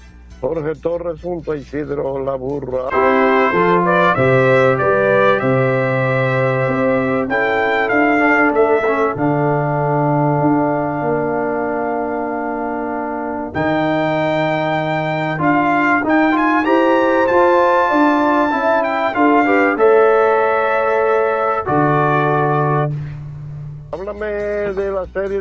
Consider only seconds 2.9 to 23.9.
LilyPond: <<
  \new Staff \with { instrumentName = "trumpet" } { \time 4/4 \tempo 4 = 96 c''4. d''8 e''4 d''4 | e''2. g''4 | f''4 e''4 f''2~ | f''1~ |
f''4 g''2. | f''4 g''8 gis''8 ais''4 a''4~ | a''4. g''8 f''4 e''4~ | e''2 d''2 | }
  \new Staff \with { instrumentName = "horn" } { \time 4/4 g'4 a'8 b'8 c''4 b'4 | c''2. a'4~ | a'1~ | a'4 ais'2.~ |
ais'1~ | ais'2 c''2 | d''4 e''4 a'8 b'8 cis''4~ | cis''2 a'2 | }
  \new Staff \with { instrumentName = "trombone" } { \time 4/4 e'4 f'4 g'2~ | g'2. e'4~ | e'8 d'4 cis'8 d'2~ | d'1~ |
d'4 dis'2. | f'4 dis'8 f'8 g'4 f'4~ | f'4 e'4 f'8 g'8 a'4~ | a'2 fis'2 | }
  \new Staff \with { instrumentName = "tuba" } { \time 4/4 c'4 f4 c4 g4 | c2 c'4 cis'4 | d'4 a4 d2 | d'4 ais2.~ |
ais4 dis2. | d'4 dis'4 e'4 f'4 | d'4 cis'4 d'4 a4~ | a2 d2 | }
>>